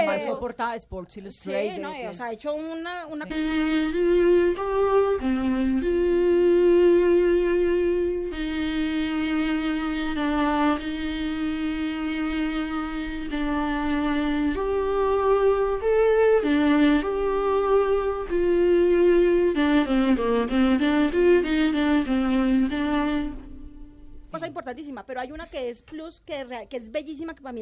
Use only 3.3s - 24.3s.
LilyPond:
\new Staff \with { instrumentName = "viola" } { \time 4/4 \tempo 4 = 96 dis'4 f'4 g'4 c'4 | f'1 | dis'2. d'4 | dis'1 |
d'2 g'2 | a'4 d'4 g'2 | f'2 d'8 c'8 ais8 c'8 | d'8 f'8 dis'8 d'8 c'4 d'4 | }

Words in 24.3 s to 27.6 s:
cosa importantísima, pero hay una que es plus, que, que es bellísima, que para mí